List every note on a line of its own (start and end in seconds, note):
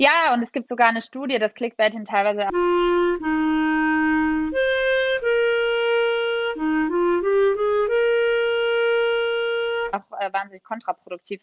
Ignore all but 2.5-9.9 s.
2.50 3.17 F4
3.20 4.52 D#4
4.52 5.20 C5
5.22 6.56 A#4
6.56 6.89 D#4
6.89 7.21 F4
7.21 7.55 G4
7.55 7.88 G#4
7.88 9.90 A#4